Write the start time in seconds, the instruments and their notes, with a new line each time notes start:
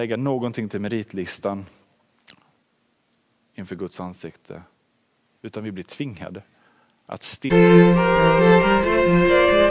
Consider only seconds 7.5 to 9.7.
7.50 cello F3, viola F4, violin A4 C5
7.94 viola G4, violin A#4
8.17 cello E3
8.38 cello F3, violin A4
8.60 cello G3, violin A#4
8.83 cello A3, viola F4, violin C5
9.05 cello F3
9.26 cello A#3, violin D5
9.51 cello G#3